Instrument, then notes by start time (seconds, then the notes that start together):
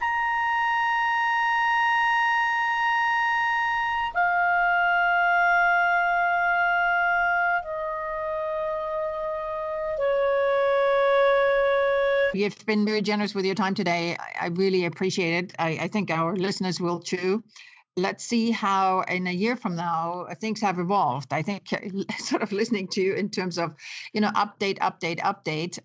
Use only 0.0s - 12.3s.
clarinet
0.00 A#5
4.13 F5
7.62 D#5
9.97 C#5